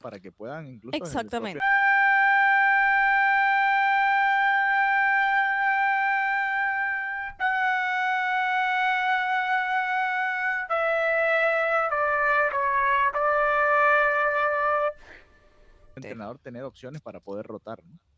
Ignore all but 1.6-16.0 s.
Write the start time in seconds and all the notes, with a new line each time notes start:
1.60 G5
7.39 F#5
10.69 E5
11.90 D5
12.51 C#5
13.13 D5